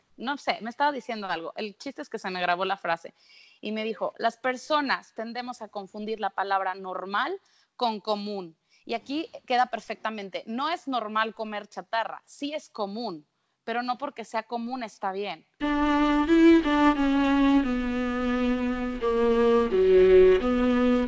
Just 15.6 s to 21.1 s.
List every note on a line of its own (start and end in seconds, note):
15.61 16.27 D4
16.27 16.61 E4
16.64 16.95 D4
16.95 17.63 C#4
17.63 19.00 B3
19.01 19.69 A#3
19.71 20.39 F#3
20.40 21.07 B3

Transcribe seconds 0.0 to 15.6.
no sé, me estaba diciendo algo. El chiste es que se me grabó la frase y me dijo, las personas tendemos a confundir la palabra normal con común. Y aquí queda perfectamente, no es normal comer chatarra, sí es común, pero no porque sea común está bien.